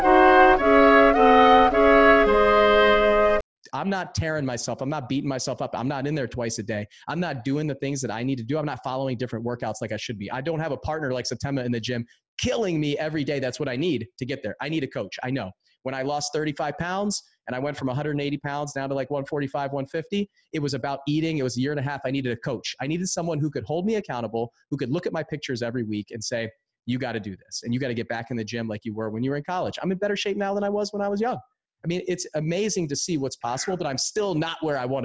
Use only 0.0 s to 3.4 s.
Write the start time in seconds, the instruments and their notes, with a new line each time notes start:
0.00 bassoon D#4, clarinet F#4, oboe C5, flute F#5
0.57 bassoon C#4, clarinet G#4, oboe C#5, flute E5
1.13 bassoon C4, clarinet A4, oboe D#5, flute F#5
1.70 bassoon C#4, clarinet G#4, oboe C#5, flute E5
2.25 bassoon G#3, oboe C5, flute D#5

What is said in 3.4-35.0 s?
I'm not tearing myself. I'm not beating myself up. I'm not in there twice a day. I'm not doing the things that I need to do. I'm not following different workouts like I should be. I don't have a partner like Setema in the gym killing me every day. That's what I need to get there. I need a coach. I know. When I lost 35 pounds and I went from 180 pounds down to like 145, 150, it was about eating. It was a year and a half. I needed a coach. I needed someone who could hold me accountable, who could look at my pictures every week and say, you got to do this and you got to get back in the gym like you were when you were in college. I'm in better shape now than I was when I was young. I mean, it's amazing to see what's possible, but I'm still not where I want